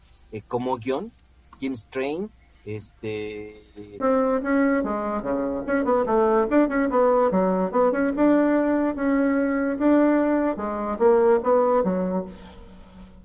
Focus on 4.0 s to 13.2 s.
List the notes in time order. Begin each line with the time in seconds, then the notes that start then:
4.00 C4
4.42 C#4
4.83 G#3
5.22 C#3
5.66 C#4
5.84 B3
6.05 A3
6.50 D4
6.69 C#4
6.90 B3
7.31 F#3
7.71 B3
7.92 C#4
8.16 D4
8.95 C#4
9.78 D4
10.57 G#3
10.98 A#3
11.43 B3
11.83 F#3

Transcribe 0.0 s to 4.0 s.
eh, como guion, James Train, este,